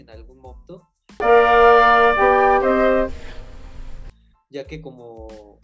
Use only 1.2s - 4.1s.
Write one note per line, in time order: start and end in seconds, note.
1.20 2.15 A#3
1.20 2.16 A#4
1.20 2.61 D5
1.20 2.14 F5
2.16 2.62 B3
2.16 3.10 G4
2.16 2.62 G5
2.61 3.09 C4
2.61 3.08 C5
2.61 3.09 D#5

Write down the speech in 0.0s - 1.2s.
en algún momento,